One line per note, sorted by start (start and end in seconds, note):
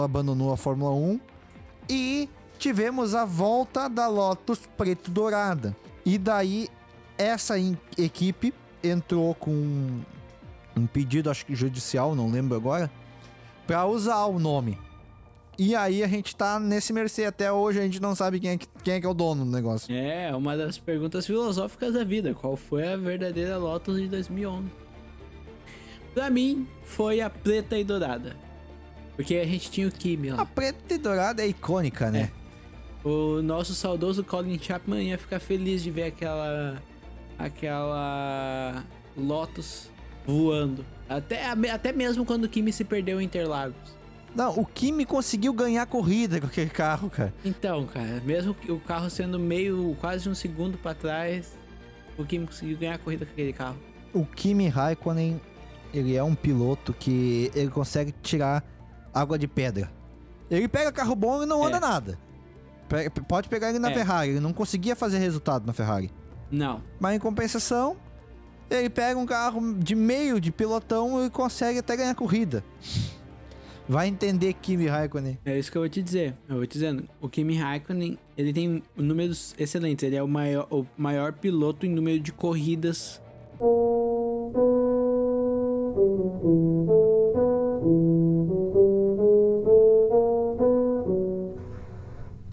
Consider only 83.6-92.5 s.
83.60 84.53 A#3
84.54 85.94 B3
85.96 86.16 G3
86.16 86.39 F#3
86.43 86.87 E3
86.87 87.33 A3
87.34 87.80 B3
87.81 88.47 E3
88.47 88.70 F#3
88.73 89.17 G3
89.17 89.63 G#3
89.64 90.10 A3
90.10 90.56 A#3
90.58 91.04 B3
91.06 91.52 F#3